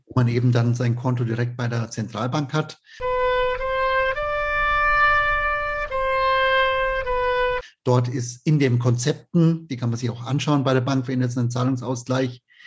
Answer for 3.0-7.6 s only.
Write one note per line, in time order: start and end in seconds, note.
3.00 3.58 B4
3.59 4.14 C5
4.14 5.87 D5
5.90 7.04 C5
7.04 7.61 B4